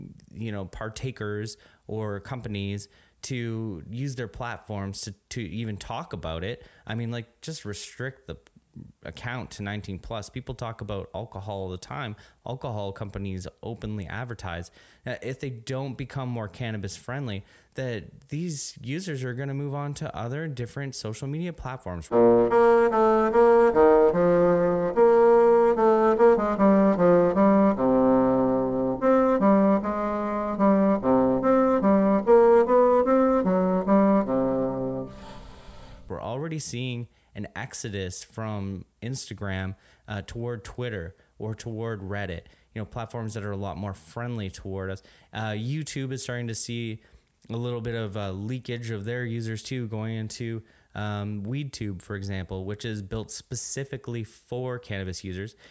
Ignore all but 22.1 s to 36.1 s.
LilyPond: \new Staff \with { instrumentName = "bassoon" } { \time 4/4 \tempo 4 = 148 ais,4 ais4 a4 ais4 | dis4 f2 ais4~ | ais4 a4 ais8 gis8 g4 | f4 g4 c2~ |
c4 c'4 g4 gis4~ | gis4 g4 c4 c'4 | g4 ais4 b4 c'4 | fis4 g4 c2 | }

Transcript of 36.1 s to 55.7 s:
We're already seeing an exodus from Instagram uh, toward Twitter or toward Reddit. You know, platforms that are a lot more friendly toward us. Uh, YouTube is starting to see a little bit of leakage of their users too, going into um, WeedTube, for example, which is built specifically for cannabis users.